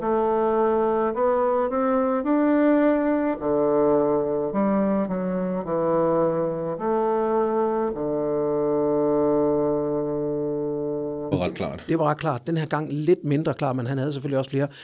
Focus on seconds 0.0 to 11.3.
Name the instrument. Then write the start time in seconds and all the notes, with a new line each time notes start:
bassoon
0.00 A3
1.14 B3
1.69 C4
2.23 D4
3.39 D3
4.52 G3
5.08 F#3
5.64 E3
6.78 A3
7.94 D3